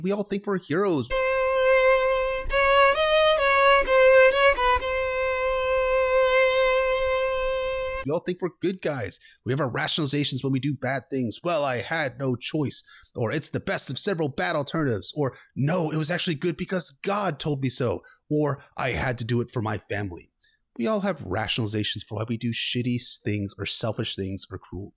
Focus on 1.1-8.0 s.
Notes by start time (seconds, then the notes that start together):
1.10 C5
2.50 C#5
2.94 D#5
3.38 C#5
3.86 C5
4.31 C#5
4.56 B4
4.80 C5